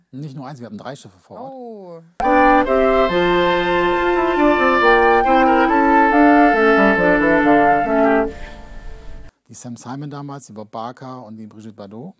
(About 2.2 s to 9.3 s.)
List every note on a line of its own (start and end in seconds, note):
2.20 2.64 B3
2.20 2.66 D4
2.20 2.64 D5
2.20 2.63 G5
2.64 3.08 C4
2.64 3.09 G4
2.64 4.37 C5
2.64 3.08 E5
3.08 3.95 F3
3.08 5.24 F4
3.08 4.81 A5
3.96 4.14 F4
4.14 4.36 E4
4.36 4.57 D4
4.36 5.23 D5
4.58 4.79 C4
4.80 5.24 A#3
4.80 5.68 G5
5.24 5.68 C4
5.24 6.11 E4
5.24 5.45 C5
5.46 5.67 A#4
5.68 6.10 C#4
5.68 8.03 A4
5.68 6.11 A5
6.10 6.52 D4
6.10 6.54 D4
6.10 6.54 F5
6.52 6.74 A3
6.52 6.97 C#4
6.52 6.97 E5
6.76 6.96 G3
6.96 7.17 F3
6.96 7.83 D4
6.96 7.19 D5
7.19 7.41 E3
7.19 7.41 E5
7.43 7.83 D3
7.43 7.86 F5
7.83 8.26 A3
7.83 8.26 C#4
7.83 8.29 E5
8.03 8.24 G4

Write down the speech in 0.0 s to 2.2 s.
Nicht nur eins, wir hatten drei Schiffe vor Ort. Oh.